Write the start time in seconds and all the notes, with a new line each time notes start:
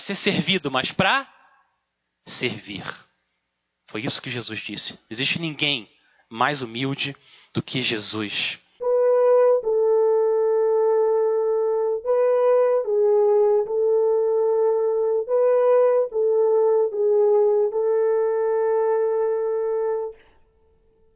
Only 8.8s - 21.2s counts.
8.80 B4
9.63 A4
12.04 B4
12.84 G#4
13.66 A4
15.27 B4
16.12 A4
16.91 G#4
17.72 A4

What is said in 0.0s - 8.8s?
ser servido, mas para servir. Foi isso que Jesus disse. Não existe ninguém mais humilde do que Jesus.